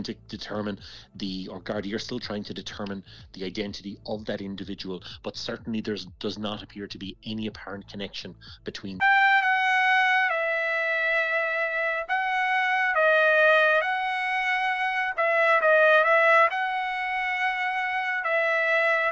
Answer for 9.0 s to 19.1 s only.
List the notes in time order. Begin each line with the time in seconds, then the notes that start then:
9.00 G5
9.42 F#5
10.29 E5
12.08 F#5
12.95 D#5
13.81 F#5
15.16 E5
15.61 D#5
16.04 E5
16.50 F#5
18.24 E5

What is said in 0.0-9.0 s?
to determine the, or Gardaí are still trying to determine the identity of that individual. But certainly there does not appear to be any apparent connection between